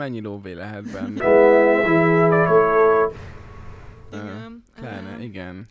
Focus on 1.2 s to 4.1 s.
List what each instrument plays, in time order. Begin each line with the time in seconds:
1.20 tuba G#3, trombone B3, horn E4, trumpet E5
1.85 tuba E3, trombone E4, horn G#4
2.31 trumpet D5
2.46 tuba A3, horn A4, trumpet C#5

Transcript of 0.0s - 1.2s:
mennyi lóvé lehet benne.